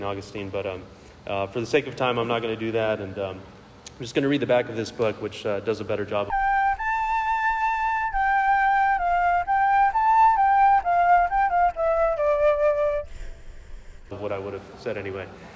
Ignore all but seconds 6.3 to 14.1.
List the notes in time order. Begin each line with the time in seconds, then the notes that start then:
6.30 G5
6.77 A5
8.12 G5
8.98 F5
9.46 G5
9.93 A5
10.36 G5
10.83 F5
11.29 G5
11.49 F5
11.75 E5
12.16 D5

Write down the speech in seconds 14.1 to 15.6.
of what I would have said anyway.